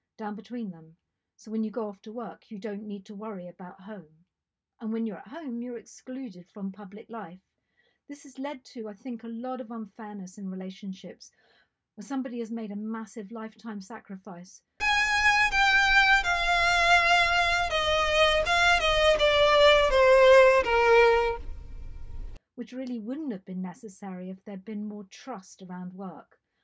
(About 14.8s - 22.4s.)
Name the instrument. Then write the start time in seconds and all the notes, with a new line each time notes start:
violin
14.80 G#5
15.51 G5
16.23 F5
17.70 D#5
18.46 F5
18.80 D#5
19.19 D5
19.90 C5
20.63 A#4